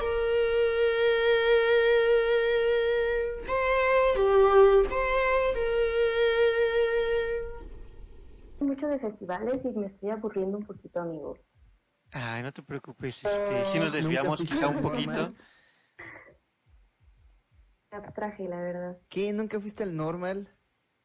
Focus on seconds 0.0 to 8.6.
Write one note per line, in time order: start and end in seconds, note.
0.00 3.45 A#4
3.47 4.15 C5
4.15 4.84 G4
4.90 5.55 C5
5.55 7.61 A#4